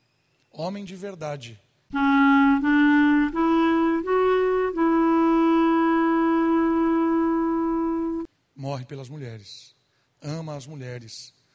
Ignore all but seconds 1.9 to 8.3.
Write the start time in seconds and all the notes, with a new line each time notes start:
1.93 C#4
2.60 D4
3.32 E4
4.03 F#4
4.73 E4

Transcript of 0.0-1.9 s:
Homem de verdade